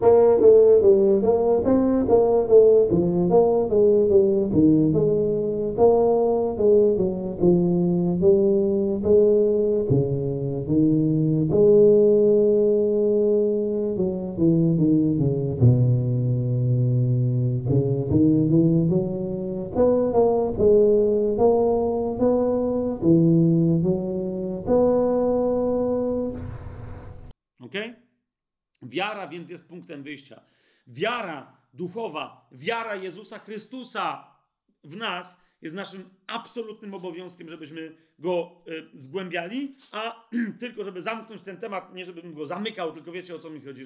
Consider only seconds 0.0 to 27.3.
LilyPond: \new Staff \with { instrumentName = "tuba" } { \time 4/4 \tempo 4 = 73 ais8 a8 g8 ais8 c'8 ais8 a8 f8 | ais8 gis8 g8 dis8 gis4 ais4 | gis8 fis8 f4 g4 gis4 | cis4 dis4 gis2~ |
gis4 fis8 e8 dis8 cis8 b,4~ | b,4. cis8 dis8 e8 fis4 | b8 ais8 gis4 ais4 b4 | e4 fis4 b2 | }